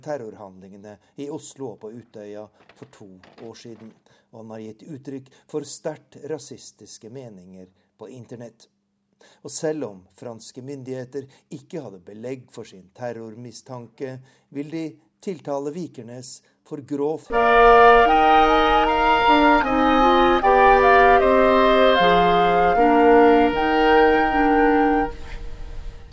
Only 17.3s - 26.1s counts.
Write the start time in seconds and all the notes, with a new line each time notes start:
17.30 A#3 A#4 D5 F5
18.04 D#4 D#5 G5
18.47 G#5
18.84 F5 A#5
19.27 D4
19.62 C4 D#4 D#5 G#5
20.01 F4
20.41 B3 G4 D5 G5
20.82 F5
21.19 C4 C5 D#5
21.95 F3 G#4 F5
22.75 A#3 D4 A#4
23.51 D#3 D#4 G5
24.30 D4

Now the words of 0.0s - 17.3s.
terrorhandlingene i Oslo og på Utøya for to år siden, og han har gitt uttrykk for sterkt rasistiske meninger på internett. Og selv om franske myndigheter ikke hadde belegg for sin terrormistanke, vil de tiltale Vikernes for grov